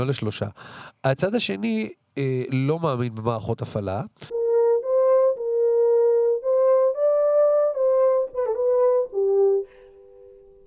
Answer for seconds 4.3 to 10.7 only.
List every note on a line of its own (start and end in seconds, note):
4.30 4.82 A#4
4.82 5.35 C5
5.36 6.42 A#4
6.42 6.94 C5
6.94 7.74 D5
7.74 8.27 C5
8.33 8.46 B4
8.46 8.54 A4
8.54 9.08 B4
9.12 9.65 G4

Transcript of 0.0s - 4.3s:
לא לשלושה. הצד השני אה, לא מאמין במערכות הפעלה,